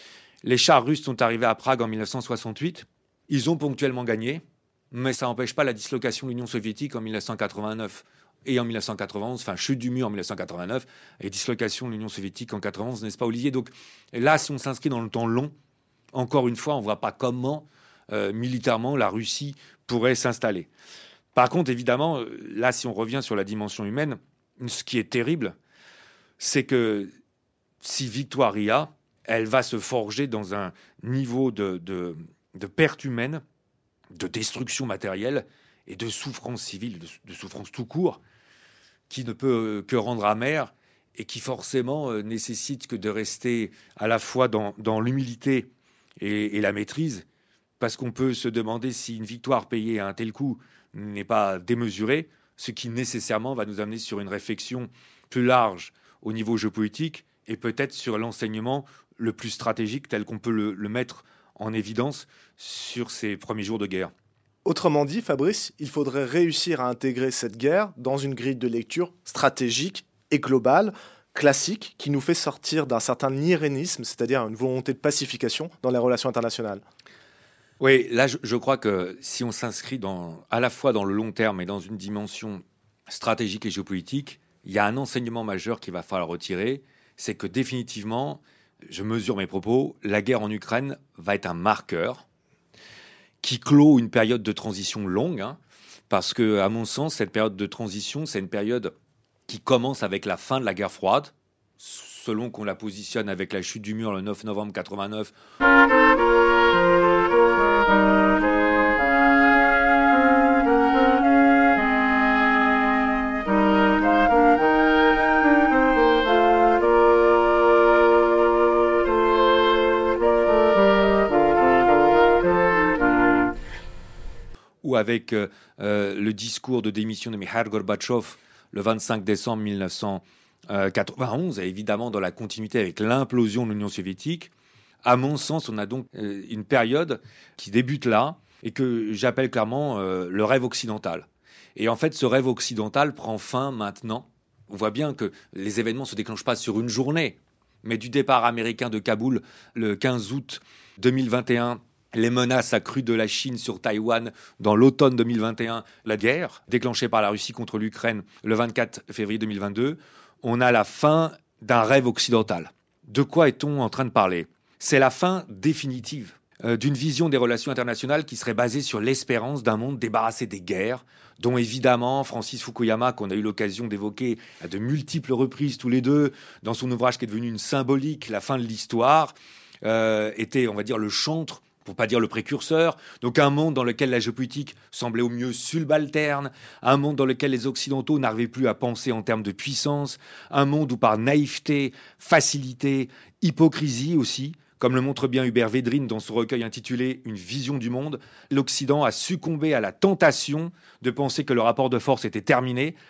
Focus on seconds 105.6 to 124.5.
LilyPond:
<<
  \new Staff \with { instrumentName = "flute" } { \time 4/4 \tempo 4 = 107 ais'8 c''8 cis''4 c''4 cis''4 | dis''4 c''4 f''2~ | f''4 fis''4 f''4 dis''4~ | dis''2. f''4 |
g''2. f''4 | d''1 | c''2 d''4. dis''8 | f''2 c''4 ais'4 | }
  \new Staff \with { instrumentName = "oboe" } { \time 4/4 f'8 a'8 ais'4. a'8 ais'4~ | ais'4 gis'2.~ | gis'4 ais'4 gis'2~ | gis'2 ais'4 c''8 ais'8~ |
ais'2 c''2 | ais'1 | c''2 ais'2~ | ais'8 a'8 ais'4 a'4 f'4 | }
  \new Staff \with { instrumentName = "clarinet" } { \time 4/4 cis'8 dis'8 f'2. | dis'2 cis'2~ | cis'2. c'4~ | c'2 dis'4. d'8 |
dis'2. f'4~ | f'1~ | f'2. g'4 | f'2~ f'8 dis'8 d'4 | }
  \new Staff \with { instrumentName = "bassoon" } { \time 4/4 cis'8 c'8 ais4 f4 ais8 gis8 | g4 gis4 cis4 cis'4 | c'4 ais8 c'8 cis'4 gis4~ | gis2 g4 gis8 ais8 |
dis4 dis'8 d'8 c'8 ais8 a4 | ais1 | a2 ais8 a8 g4 | d8 c8 d8 dis8 f4 ais,4 | }
>>